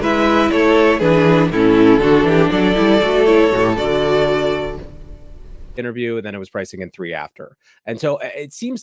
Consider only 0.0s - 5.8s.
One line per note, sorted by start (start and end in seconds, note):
0.00 0.50 G#3
0.00 1.00 E4
0.00 0.51 B4
0.00 0.51 E5
0.51 1.00 A3
0.51 0.98 A4
0.51 1.00 C#5
0.98 1.50 E3
0.98 1.50 D4
0.98 1.48 G#4
0.98 1.50 B4
1.50 1.98 A2
1.50 2.00 C#4
1.50 2.01 E4
1.50 2.50 A4
1.98 2.23 D3
1.98 2.75 D4
1.98 2.26 F#4
2.23 2.48 E3
2.23 2.51 G4
2.50 2.76 F#3
2.50 4.76 A4
2.50 3.25 D5
2.75 3.02 G3
2.75 3.00 E4
3.02 3.52 A3
3.02 3.26 F#4
3.25 3.51 E4
3.25 3.75 C#5
3.52 3.77 A2
3.52 3.61 F#4
3.61 3.74 G4
3.77 4.77 D3
3.77 4.77 F#4
3.77 4.77 D5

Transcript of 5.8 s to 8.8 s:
interview and then it was pricing in three after. And so it seems